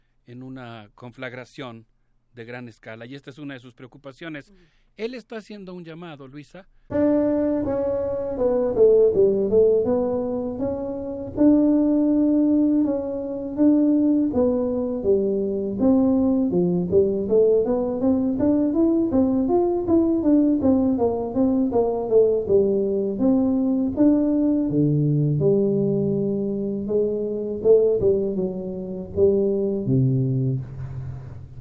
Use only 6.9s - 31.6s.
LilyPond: \new Staff \with { instrumentName = "tuba" } { \time 4/4 \tempo 4 = 81 d'4 cis'4 b8 a8 g8 a8 | b4 cis'4 d'2 | cis'4 d'4 b4 g4 | c'4 f8 g8 a8 b8 c'8 d'8 |
e'8 c'8 f'8 e'8 d'8 c'8 ais8 c'8 | ais8 a8 g4 c'4 d'4 | d4 g2 gis4 | a8 g8 fis4 g4 c4 | }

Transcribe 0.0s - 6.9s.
en una conflagración de gran escala, y esta es una de sus preocupaciones. Él está haciendo un llamado, Luisa,